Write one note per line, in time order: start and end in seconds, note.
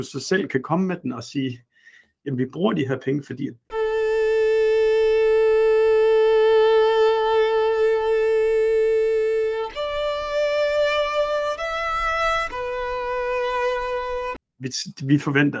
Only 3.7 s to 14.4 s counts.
3.70 9.70 A4
9.75 11.57 D5
11.57 12.49 E5
12.50 14.35 B4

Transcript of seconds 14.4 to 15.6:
vi, vi forventer,